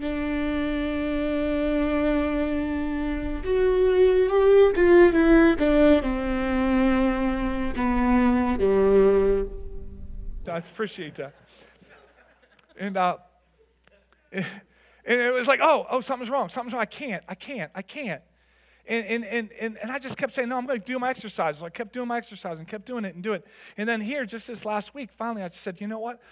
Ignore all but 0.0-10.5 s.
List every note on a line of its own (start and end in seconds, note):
0.00 3.43 D4
3.44 4.29 F#4
4.29 4.72 G4
4.76 5.12 F4
5.12 5.55 E4
5.59 6.02 D4
6.02 7.73 C4
7.76 8.59 B3
8.59 9.44 G3